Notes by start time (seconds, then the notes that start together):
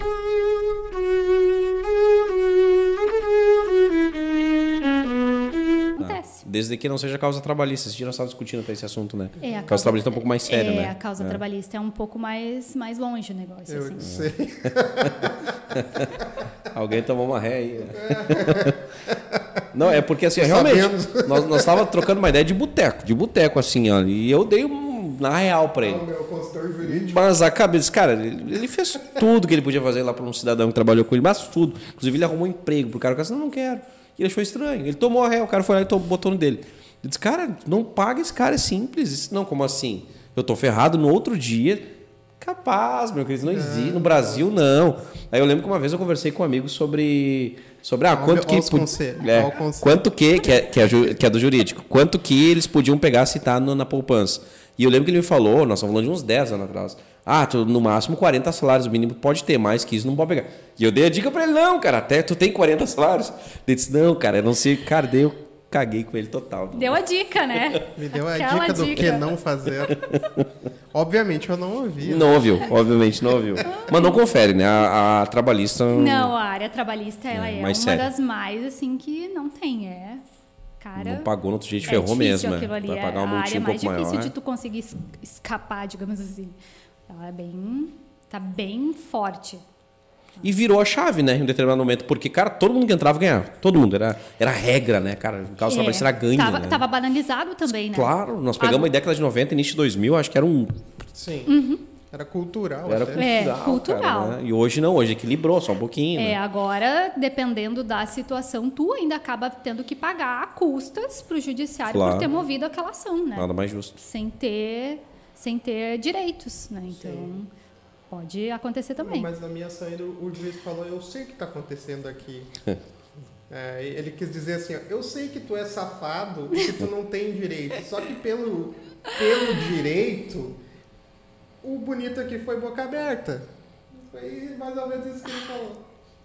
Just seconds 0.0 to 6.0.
0.00 G#4
0.91 F#4
1.83 G#4
2.28 F#4
2.97 G#4
3.10 A4
3.21 G#4
3.66 F#4
3.89 E4
4.12 D#4
4.81 C#4
5.04 B3
5.53 E4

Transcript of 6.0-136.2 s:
Acontece. Desde que não seja causa trabalhista. Esse dia nós estávamos discutindo até esse assunto, né? É, a causa trabalhista é um pouco mais séria, é, né? a causa É. trabalhista é um pouco mais, mais longe o negócio, Eu assim. sei. Alguém tomou uma ré aí. né? Não, é porque assim, realmente, sabendo. nós, nós tava trocando uma ideia de boteco, de boteco, assim, ó. E eu dei um, na real pra ele. Mas a cabeça, cara, ele, ele fez tudo que ele podia fazer lá para um cidadão que trabalhou com ele, mas tudo. Inclusive, ele arrumou um emprego pro cara, o cara disse, não, não quero. E ele achou estranho. Ele tomou a ré, o cara foi lá e tomou, botou no dele. Ele disse, cara, não paga esse cara, é simples. Disse, não, como assim? Eu tô ferrado no outro dia. Capaz, meu querido, não existe. No Brasil, não. Aí eu lembro que uma vez eu conversei com um amigo sobre. Sobre ah, quanto que. conselhos, é, conselho. quanto que, que é, que, é, que é do jurídico, quanto que eles podiam pegar se tá na poupança. E eu lembro que ele me falou, nós estamos falando de uns 10 anos atrás. Ah, tu, no máximo 40 salários mínimo pode ter, mais que isso não pode pegar. E eu dei a dica pra ele, não, cara, até tu tem 40 salários. Ele disse, não, cara, eu não sei. Cara, daí eu caguei com ele total. Deu a dica, né? Me deu a Aquela dica do dica. que não fazer. Obviamente eu não ouvi. né? Não ouviu, obviamente não ouviu. Mas não confere, né? A, a trabalhista. Não, a área trabalhista ela É, é, uma séria. das mais assim que não tem, é Cara, Não pagou, no outro dia a gente é ferrou mesmo, né? ali, Vai é pagar uma a área multinha um mais pouco difícil maior. de tu conseguir es- escapar, digamos assim. Ela é bem... Tá bem forte. E virou a chave, né? Em um determinado momento. Porque, cara, todo mundo que entrava ganhava. Todo mundo. Era, era regra, né, cara? O caso É, era ganho. Tava, né? tava banalizado também, né? Claro, nós pegamos a década de 90, início de 2000, acho que era um. Sim. Era cultural. Era até. cultural. É, cara, cultural. né? E hoje não, hoje equilibrou só um pouquinho. É, né? agora, dependendo da situação, tu ainda acaba tendo que pagar custas pro judiciário Claro. por ter movido aquela ação, né? Nada mais justo. Sem ter, sem ter direitos, né? Então, pode acontecer também. Mas na minha saída, o juiz falou: Eu sei o que está acontecendo aqui. É, ele quis dizer assim: ó, Eu sei que tu é safado e que tu não tem direito. Só que pelo, pelo direito, o bonito aqui foi boca aberta. Foi mais ou menos isso que ele falou.